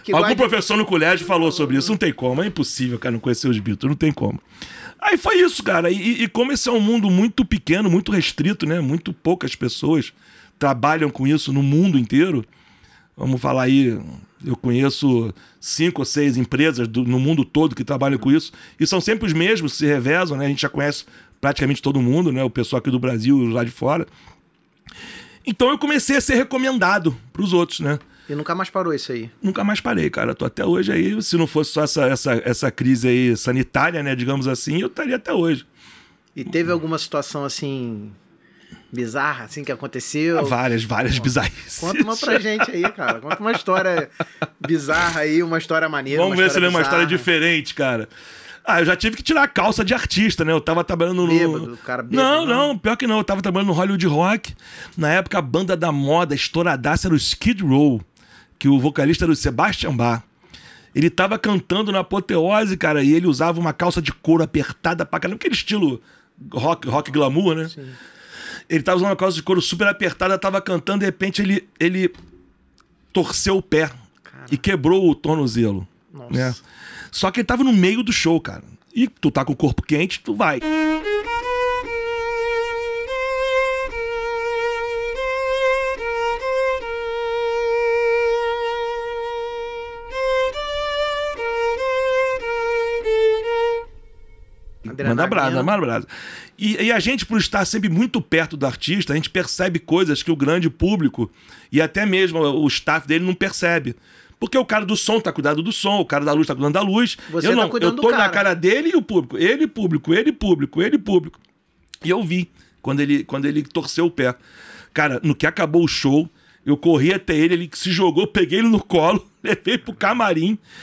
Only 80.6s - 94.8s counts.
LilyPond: \new Staff \with { instrumentName = "violin" } { \time 4/4 \tempo 4 = 145 dis'4 gis'8 ais'8 b'4 ais'4~ | ais'2 c''2 | ais'2. c''4~ | c''4 ais'4 c''4 ais'4~ |
ais'1~ | ais'2. c''4 | d''2 ais'4 c''4~ | c''8 ais'4. a'4 ais'4 | }